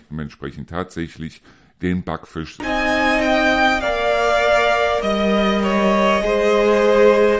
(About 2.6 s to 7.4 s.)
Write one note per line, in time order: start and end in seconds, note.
2.60 3.82 C4
2.60 3.80 D#4
2.60 3.82 D#5
2.60 3.21 G#5
3.21 3.80 G5
3.80 5.02 A#3
3.80 6.22 A#4
3.80 5.02 D5
3.80 5.00 F5
5.02 6.20 G3
5.02 5.62 D#5
5.02 7.39 D#5
5.63 6.23 C#5
6.20 7.39 G#3
6.20 7.39 G#4
6.20 7.39 C5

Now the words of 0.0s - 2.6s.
dementsprechend tatsächlich den Backfisch